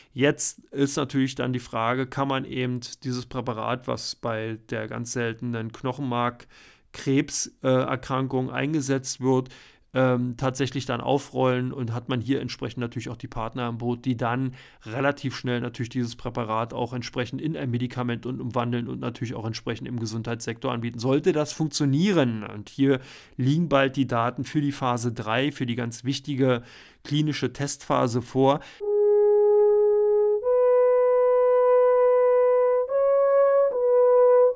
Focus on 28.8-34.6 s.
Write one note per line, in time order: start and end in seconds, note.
28.80 30.41 G#4
30.41 32.88 B4
32.88 33.70 C#5
33.71 34.53 B4